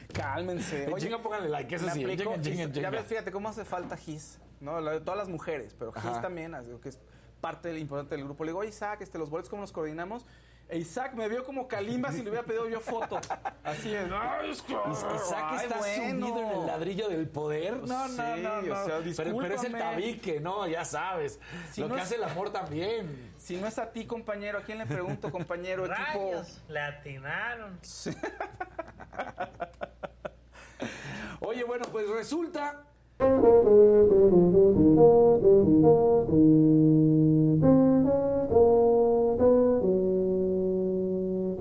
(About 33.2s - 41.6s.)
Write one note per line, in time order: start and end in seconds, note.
33.20 33.41 C4
33.42 33.64 A#3
33.64 34.08 G#3
34.09 34.30 G3
34.30 34.52 F3
34.52 34.74 G3
34.75 34.96 D#3
34.96 35.40 A#3
35.42 35.63 G3
35.63 35.82 D#3
35.82 36.27 A#3
36.28 37.60 D#3
37.62 38.04 C4
38.04 38.48 C#4
38.50 39.38 A#3
39.38 39.81 B3
39.81 41.57 F#3